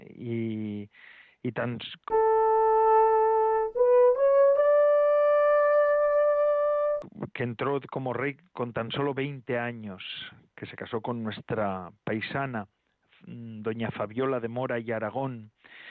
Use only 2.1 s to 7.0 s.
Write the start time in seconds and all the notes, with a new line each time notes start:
2.10 A4
3.75 B4
4.15 C#5
4.55 D5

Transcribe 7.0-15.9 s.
que entró como rey con tan solo 20 años, que se casó con nuestra paisana, doña Fabiola de Mora y Aragón,